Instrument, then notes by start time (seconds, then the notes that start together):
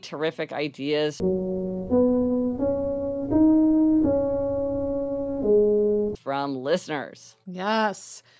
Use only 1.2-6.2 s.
tuba
1.20 F#3
1.90 B3
2.58 C#4
3.31 D#4
4.03 C#4
5.42 G#3